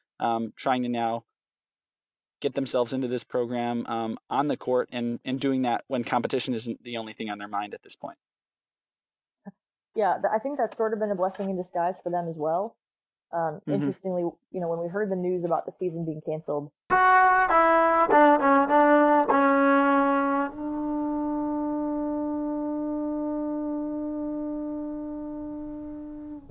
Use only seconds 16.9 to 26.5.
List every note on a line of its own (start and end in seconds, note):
16.90 17.49 F#4
17.49 18.09 E4
18.11 18.40 D4
18.40 18.68 C#4
18.68 19.28 D4
19.30 20.50 C#4
20.50 26.50 D4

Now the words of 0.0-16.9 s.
um, trying to now get themselves into this program um, on the court and, and doing that when competition isn't the only thing on their mind at this point. Yeah, I think that's sort of been a blessing in disguise for them as well. Um, mm-hmm. Interestingly, you know, when we heard the news about the season being canceled,